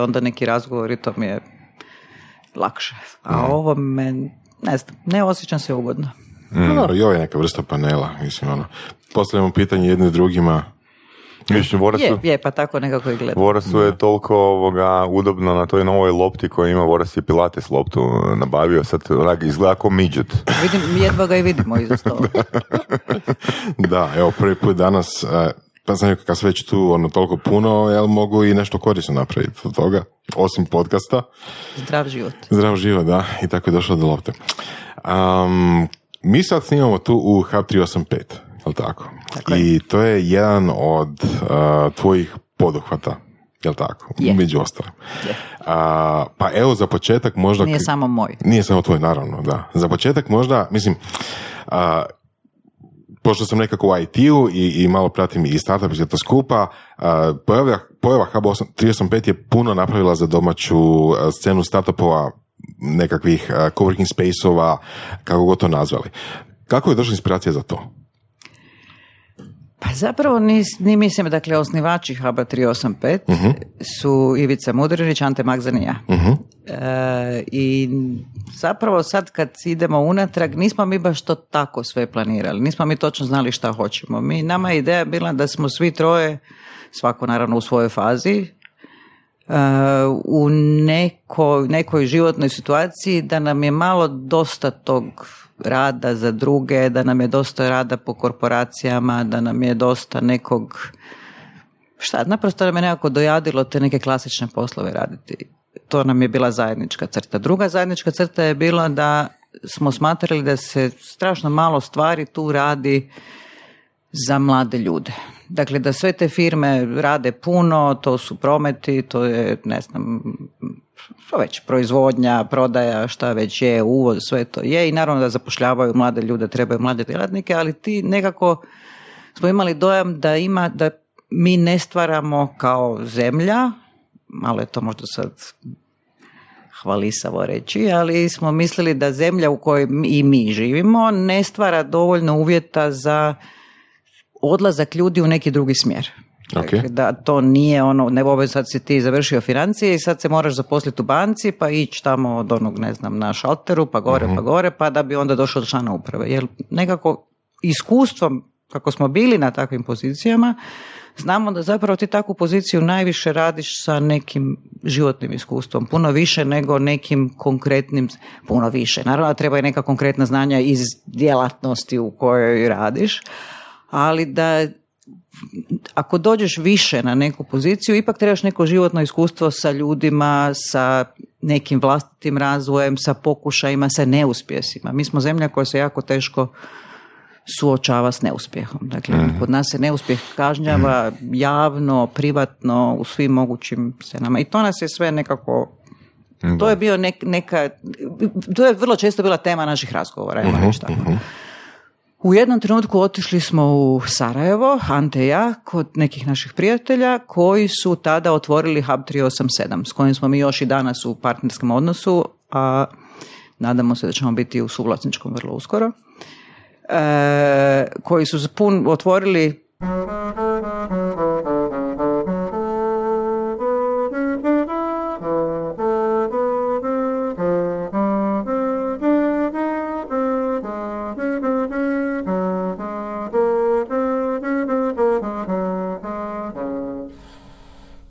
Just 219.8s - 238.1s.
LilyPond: \new Staff \with { instrumentName = "bassoon" } { \time 4/4 \tempo 4 = 111 fis8 gis8 a8 gis8 fis8 e8 d8 cis8 | d8 fis8 a2 b4 | cis'8 d'8 e'4 e4 a4 | b4 c'4 f4 g4 |
c'4 d'4 dis'4 c'4 | gis4 cis'8 c'8 cis'4 fis4 | gis4 ais4 c'4 cis'8 c'8 | ais8 gis8 fis4 gis4 cis4 | }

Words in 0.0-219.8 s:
onda neki razgovor i to mi je lakše. A ovo me, ne znam, ne osjećam se ugodno. Mm. I ovo je neka vrsta panela, mislim, ono. Postavljamo pitanje jedni drugima. Vidiš, Vorasu, Je, je, pa tako nekako i gledam. Vorasu je toliko ovoga, udobno na toj novoj lopti koju ima Voras je Pilates loptu nabavio, sad onak izgleda kao midget. Vidim, jedva ga i vidimo iza stola. Da, evo, prvi put danas, e, pa sam rekao, kad sam već tu ono toliko puno, jel mogu i nešto korisno napraviti od toga, osim podcasta. Zdrav život. Zdrav život, da, i tako je došlo do lopte. Um, mi sad snimamo tu u Hub 385, jel tako? I to je jedan od uh, tvojih poduhvata, jel tako? Je. Među ostalim. Je. A, pa evo za početak možda... Nije samo moj. Nije samo tvoj, naravno, da. Za početak možda, mislim, a, pošto sam nekako u IT-u i, i malo pratim i startup i to skupa, a, pojava, pojava Hub 8 385 je puno napravila za domaću scenu startupova, nekakvih coworking space-ova, kako god to nazvali. Kako je došla inspiracija za to? Pa zapravo ni, ni mislim, dakle, osnivači Haba 385 su Ivica Mudrinić, Ante Magzan i ja. E, I zapravo sad kad idemo unatrag, nismo mi baš to tako sve planirali. Nismo mi točno znali šta hoćemo. Mi, nama je ideja bila da smo svi troje, svako naravno u svojoj fazi, e, u neko, nekoj životnoj situaciji da nam je malo dosta tog rada za druge, da nam je dosta rada po korporacijama, da nam je dosta nekog šta, naprosto nam je nekako dojadilo te neke klasične poslove raditi. To nam je bila zajednička crta. Druga zajednička crta je bila da smo smatrali da se strašno malo stvari tu radi za mlade ljude. Dakle, da sve te firme rade puno, to su prometi, to je, ne znam, što već, proizvodnja, prodaja, šta već je, uvoz, sve to je i naravno da zapošljavaju mlade ljude, trebaju mlade djelatnike, ali ti nekako smo imali dojam da ima, da mi ne stvaramo kao zemlja, malo je to možda sad hvalisavo reći, ali smo mislili da zemlja u kojoj i mi živimo ne stvara dovoljno uvjeta za odlazak ljudi u neki drugi smjer. Ok. Dakle, da to nije ono, ne ovo sad si ti završio financije i sad se moraš zaposliti u banci pa ići tamo od onog, ne znam, na šalteru pa gore pa gore pa da bi onda došao do člana uprave. Jer nekako iskustvom kako smo bili na takvim pozicijama, znamo da zapravo ti takvu poziciju najviše radiš sa nekim životnim iskustvom, puno više nego nekim konkretnim, puno više. Naravno da treba i neka konkretna znanja iz djelatnosti u kojoj radiš, ali da ako dođeš više na neku poziciju, ipak trebaš neko životno iskustvo sa ljudima, sa nekim vlastitim razvojem, sa pokušajima, sa neuspjesima. Mi smo zemlja koja se jako teško suočava s neuspjehom. Dakle, Mhm. kod nas se neuspjeh kažnjava javno, privatno, u svim mogućim scenama. I to nas je sve nekako to je bio nek- neka, to je vrlo često bila tema naših razgovora, Mhm, reći tako. U jednom trenutku otišli smo u Sarajevo, Ante i ja, kod nekih naših prijatelja koji su tada otvorili Hub 387 s kojim smo mi još i danas u partnerskom odnosu, a nadamo se da ćemo biti u suvlasničkom vrlo uskoro. E, koji su pun, otvorili